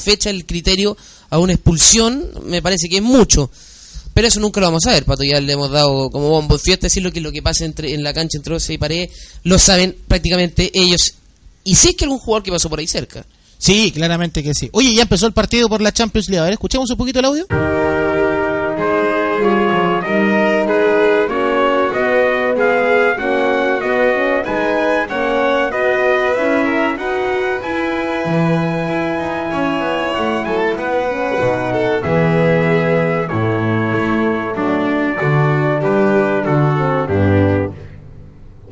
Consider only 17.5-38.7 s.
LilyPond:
<<
  \new Staff \with { instrumentName = "trumpet" } { \time 4/4 \tempo 4 = 95 ais'2 c''4 cis''4 | dis''4 b'4 cis''4 dis''4 | f''4 fis''4 dis''4 gis''4 | fis''4 dis''4 e''4 fis''4 |
gis''1 | fis''8 gis''16 a''16 fis''2 e''4~ | e''4 cis''2 d''4~ | d''4 b'4 a'4 g'4 | }
  \new Staff \with { instrumentName = "violin" } { \time 4/4 g'2 gis'2 | ais'4 gis'4 fis'2 | gis'4 fis'2 b'4 | cis''4 b'4. ais'8 b'4~ |
b'2. cis''4~ | cis''8 a'8 b'4. a'8 gis'4~ | gis'4 e'2 d'4 | fis'4 g'4 fis'4 d'4 | }
  \new Staff \with { instrumentName = "horn" } { \time 4/4 dis'2. f'4 | dis'2 cis'4 b4~ | b4 cis'4 b8 cis'8 dis'4 | cis'4 fis'4 e'4 fis'4 |
e'1~ | e'4. cis'8 dis'4 b4~ | b4 a2. | d'2~ d'8 c'8 b4 | }
  \new Staff \with { instrumentName = "double bass" } { \time 4/4 dis2 gis4 g8 f8 | g4 gis4 ais4 b4 | gis4 ais4 b4 gis4 | ais4 b4 cis'4 dis'4 |
e'4 e4 e'8 dis'8 cis'8 b8 | a8 fis8 b4 b,4 e4~ | e4 a,4 a4 fis4 | d4 g4 d4 g,4 | }
>>